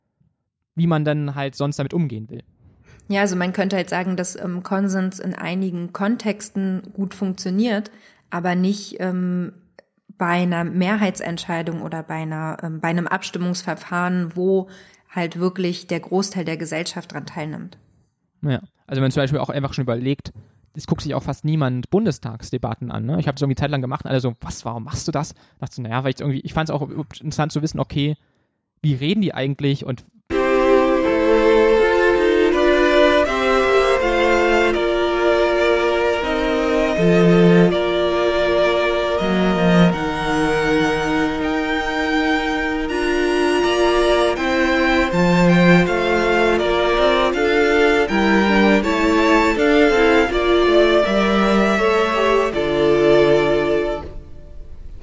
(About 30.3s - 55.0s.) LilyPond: <<
  \new Staff \with { instrumentName = "violin" } { \time 4/4 \tempo 4 = 81 c''2. d''4 | e''4 f''4 d''2 | dis''2 d''2 | dis''4 fis''2 g''4~ |
g''4 ais''2 g''4 | a''8 g''8 f''4 d''4 f''4 | g''4 a''4 f''4 d''4 | e''2 d''2 | }
  \new Staff \with { instrumentName = "violin" } { \time 4/4 g'4 a'2 b'4 | c''2 ais'2~ | ais'4 a'4 ais'2~ | ais'1~ |
ais'2 d''4 c''4~ | c''2 ais'4 a'4 | ais'4 cis''4 a'4 d''4~ | d''4 cis''4 a'2 | }
  \new Staff \with { instrumentName = "viola" } { \time 4/4 e'2 f'2 | g'4 f'2. | dis'4 f'2. | ais4 dis'2.~ |
dis'4 f'2 e'4 | f'1 | e'8 d'8 e'4 d'8 e'8 f'4 | ais'4 a'8 g'8 f'2 | }
  \new Staff \with { instrumentName = "cello" } { \time 4/4 c'4 a4 f'8 dis'8 d'4 | c'8 ais8 a4 ais2 | c'4 f4 ais2 | fis8 f8 dis2 dis'4~ |
dis'4 d'4 ais4 c'4 | f4 a4 ais8 c'8 d'4 | g4 a4 d'8 c'8 ais8 a8 | g4 a4 d2 | }
>>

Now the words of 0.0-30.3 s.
wie man dann halt sonst damit umgehen will. Ja, also man könnte halt sagen, dass ähm, Konsens in einigen Kontexten gut funktioniert, aber nicht ähm, bei einer Mehrheitsentscheidung oder bei einer ähm, bei einem Abstimmungsverfahren, wo halt wirklich der Großteil der Gesellschaft dran teilnimmt. Ja, also wenn man zum Beispiel auch einfach schon überlegt, es guckt sich auch fast niemand Bundestagsdebatten an. Ne? Ich habe es irgendwie Zeit lang gemacht und alle so, was, warum machst du das? Ich dachte so, naja, weil ich irgendwie, ich fand es auch interessant zu wissen, okay, wie reden die eigentlich und